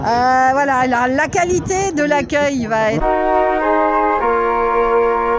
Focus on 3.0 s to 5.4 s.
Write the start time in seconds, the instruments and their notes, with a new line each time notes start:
3.00 trombone D#4, bassoon D#4, flute F#4 A#4
3.60 flute G#4 C5
4.19 bassoon A#3, trombone F4, flute A#4 C#5